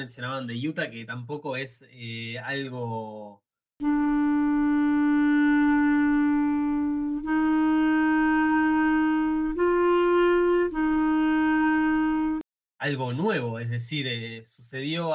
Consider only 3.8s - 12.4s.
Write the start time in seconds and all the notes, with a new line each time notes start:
3.80 D4
7.23 D#4
9.55 F4
10.70 D#4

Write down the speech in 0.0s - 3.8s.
mencionaban de Utah que tampoco es eh, algo,